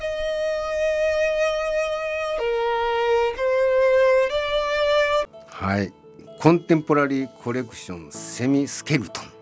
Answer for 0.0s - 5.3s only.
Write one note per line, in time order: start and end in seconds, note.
0.00 2.38 D#5
2.38 3.33 A#4
3.37 4.29 C5
4.29 5.25 D5